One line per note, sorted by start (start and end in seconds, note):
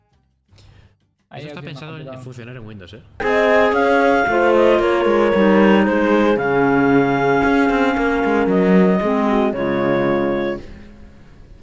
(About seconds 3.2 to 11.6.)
3.20 3.72 C4
3.20 4.25 G#4
3.20 3.72 D#5
3.20 3.74 G#5
3.72 4.24 C#4
3.72 4.25 C#5
3.72 4.52 F5
4.27 4.79 A3
4.27 5.33 F4
4.27 4.80 C5
4.54 4.81 D#5
4.79 5.05 A#3
4.79 5.83 A#4
4.79 5.85 C#5
5.05 5.31 G#3
5.33 5.86 G3
5.33 6.35 D#4
5.83 6.36 G#3
5.83 7.93 G#4
5.83 6.37 C5
6.35 7.42 C#3
6.35 8.98 C#4
6.35 8.47 F5
7.43 7.69 C#4
7.69 7.95 C4
7.95 8.23 A#3
7.95 9.00 A#4
8.24 8.47 G#3
8.47 8.99 F#3
8.47 9.53 D#5
9.01 9.53 G#3
9.01 9.53 C4
9.01 9.27 G#4
9.28 9.54 F#4
9.53 10.58 C#3
9.53 10.58 G#3
9.53 10.62 F4
9.53 10.58 C#5